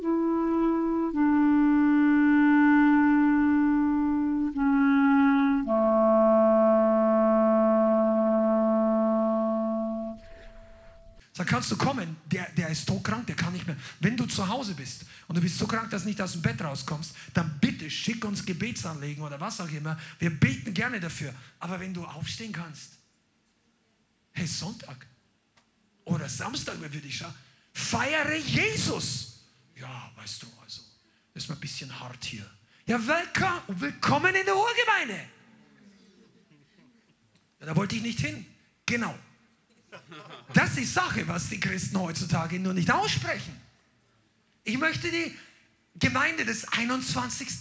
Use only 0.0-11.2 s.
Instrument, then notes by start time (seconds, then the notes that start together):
clarinet
0.00 E4
1.13 D4
4.53 C#4
5.63 A3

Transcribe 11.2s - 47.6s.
Sagt, kannst du kommen? Der, der ist so krank, der kann nicht mehr. Wenn du zu Hause bist und du bist so krank, dass du nicht aus dem Bett rauskommst, dann bitte schick uns Gebetsanliegen oder was auch immer. Wir beten gerne dafür. Aber wenn du aufstehen kannst, hey, Sonntag, oder Samstag, wenn wir dich schauen, feiere Jesus. Ja, weißt du, also, das ist mal ein bisschen hart hier. Ja, willkommen in der Urgemeinde. Da wollte ich nicht hin. Genau. Das ist die Sache, was die Christen heutzutage nur nicht aussprechen. Ich möchte die Gemeinde des 21.